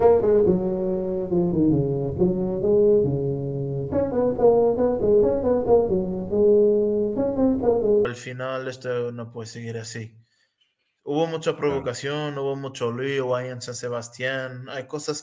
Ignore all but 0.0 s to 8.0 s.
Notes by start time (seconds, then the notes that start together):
0.00 A#3
0.21 G#3
0.46 F#3
1.30 F3
1.52 D#3
1.70 C#3
2.19 F#3
2.62 G#3
3.03 C#3
3.92 C#4
4.12 B3
4.38 A#3
4.77 B3
5.01 G#3
5.22 C#4
5.43 B3
5.67 A#3
5.89 F#3
6.30 G#3
7.16 C#4
7.36 C4
7.62 A#3
7.82 G#3